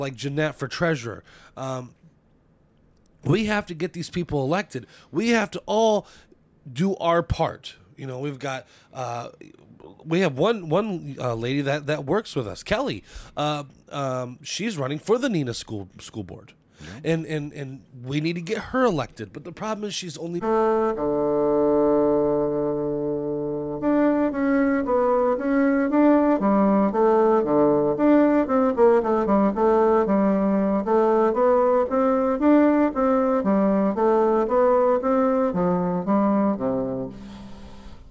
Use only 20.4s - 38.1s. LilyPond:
\new Staff \with { instrumentName = "bassoon" } { \time 4/4 \tempo 4 = 115 a4 d2.~ | d2~ d8 d'4 cis'8~ | cis'8 b4 cis'4 d'4 g8~ | g8 a4 d4 d'4 c'8 |
ais8 a8 g8 a4 g4. | a4 b4 c'4 d'4 | c'4 g4 a4 b4 | c'4 f4 g4 c4 | }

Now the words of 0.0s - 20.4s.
like Jeanette for treasurer. Um, we have to get these people elected. We have to all do our part. You know, we've got uh, we have one one uh, lady that that works with us, Kelly. Uh, um, she's running for the Neenah school school board. And, and and we need to get her elected, but the problem is she's only